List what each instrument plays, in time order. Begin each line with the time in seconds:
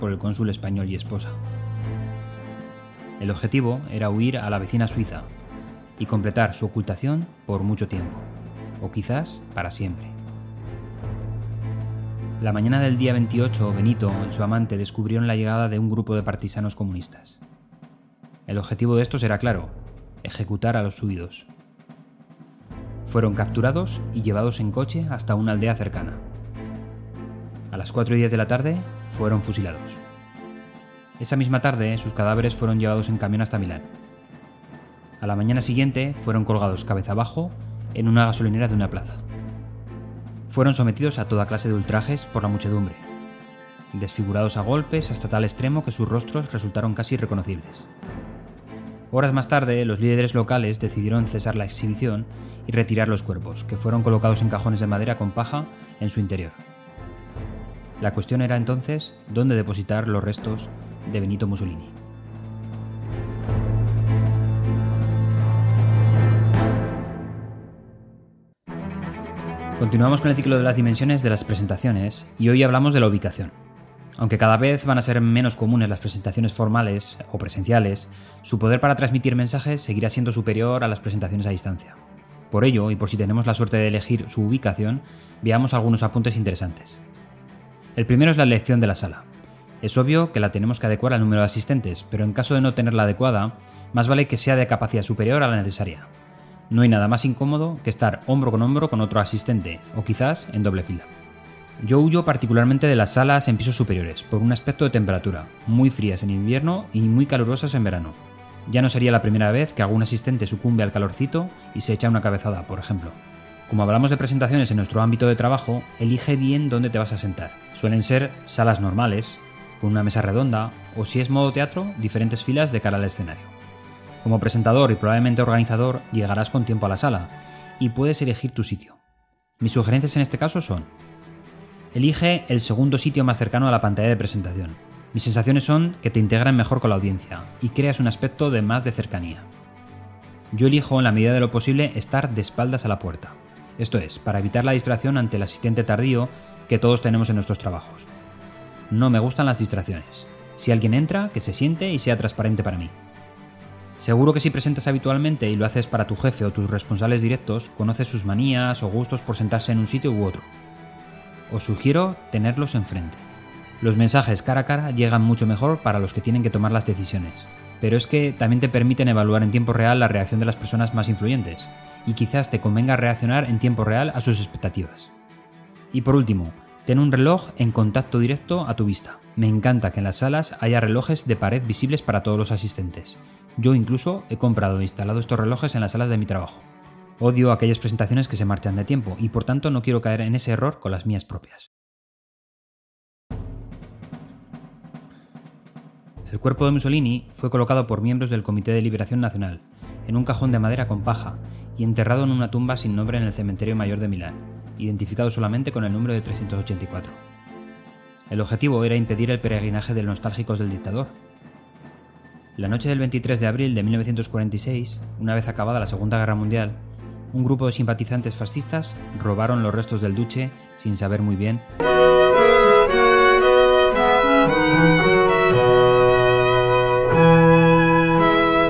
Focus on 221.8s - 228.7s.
221.80 double bass B3, clarinet F#4, flute B4, violin D#5
222.34 double bass A#3, clarinet G#4, violin E5
222.63 double bass G#3
222.86 double bass A#3, clarinet F#4, flute C#5, violin F#5
223.40 double bass B3, flute B4, violin D#5
223.92 double bass G#3, clarinet B3, violin E5
224.22 clarinet C#4
224.45 double bass D#3, clarinet D#4, violin F#5
224.73 double bass E3
224.99 double bass F#3, clarinet F#4, flute A#4
225.28 violin E5
225.51 double bass B2, flute B4, violin D#5
227.12 double bass E3, clarinet E4, violin G#5
228.18 double bass G#3, violin E5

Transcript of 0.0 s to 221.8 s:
por el cónsul español y esposa. El objetivo era huir a la vecina Suiza y completar su ocultación por mucho tiempo, o quizás para siempre. La mañana del día 28, Benito y su amante descubrieron la llegada de un grupo de partisanos comunistas. El objetivo de estos era claro, ejecutar a los huidos. Fueron capturados y llevados en coche hasta una aldea cercana. A las 4 y 10 de la tarde fueron fusilados. Esa misma tarde sus cadáveres fueron llevados en camión hasta Milán. A la mañana siguiente fueron colgados cabeza abajo en una gasolinera de una plaza. Fueron sometidos a toda clase de ultrajes por la muchedumbre, desfigurados a golpes hasta tal extremo que sus rostros resultaron casi irreconocibles. Horas más tarde, los líderes locales decidieron cesar la exhibición y retirar los cuerpos, que fueron colocados en cajones de madera con paja en su interior. La cuestión era entonces dónde depositar los restos de Benito Mussolini. Continuamos con el ciclo de las dimensiones de las presentaciones y hoy hablamos de la ubicación. Aunque cada vez van a ser menos comunes las presentaciones formales o presenciales, su poder para transmitir mensajes seguirá siendo superior a las presentaciones a distancia. Por ello, y por si tenemos la suerte de elegir su ubicación, veamos algunos apuntes interesantes. El primero es la elección de la sala. Es obvio que la tenemos que adecuar al número de asistentes, pero en caso de no tenerla adecuada, más vale que sea de capacidad superior a la necesaria. No hay nada más incómodo que estar hombro con hombro con otro asistente, o quizás en doble fila. Yo huyo particularmente de las salas en pisos superiores, por un aspecto de temperatura, muy frías en invierno y muy calurosas en verano. Ya no sería la primera vez que algún asistente sucumbe al calorcito y se echa una cabezada, por ejemplo. Como hablamos de presentaciones en nuestro ámbito de trabajo, elige bien dónde te vas a sentar. Suelen ser salas normales, con una mesa redonda, o si es modo teatro, diferentes filas de cara al escenario. Como presentador y probablemente organizador, llegarás con tiempo a la sala, y puedes elegir tu sitio. Mis sugerencias en este caso son Elige el segundo sitio más cercano a la pantalla de presentación. Mis sensaciones son que te integran mejor con la audiencia y creas un aspecto de más de cercanía. Yo elijo en la medida de lo posible estar de espaldas a la puerta. Esto es, para evitar la distracción ante el asistente tardío que todos tenemos en nuestros trabajos. No me gustan las distracciones. Si alguien entra, que se siente y sea transparente para mí. Seguro que si presentas habitualmente y lo haces para tu jefe o tus responsables directos, conoces sus manías o gustos por sentarse en un sitio u otro os sugiero tenerlos enfrente. Los mensajes cara a cara llegan mucho mejor para los que tienen que tomar las decisiones, pero es que también te permiten evaluar en tiempo real la reacción de las personas más influyentes, y quizás te convenga reaccionar en tiempo real a sus expectativas. Y por último, ten un reloj en contacto directo a tu vista. Me encanta que en las salas haya relojes de pared visibles para todos los asistentes. Yo incluso he comprado e instalado estos relojes en las salas de mi trabajo. Odio aquellas presentaciones que se marchan de tiempo y por tanto no quiero caer en ese error con las mías propias. El cuerpo de Mussolini fue colocado por miembros del Comité de Liberación Nacional, en un cajón de madera con paja y enterrado en una tumba sin nombre en el Cementerio Mayor de Milán, identificado solamente con el número de 384. El objetivo era impedir el peregrinaje de los nostálgicos del dictador. La noche del 23 de abril de 1946, una vez acabada la Segunda Guerra Mundial, un grupo de simpatizantes fascistas robaron los restos del duce sin saber muy bien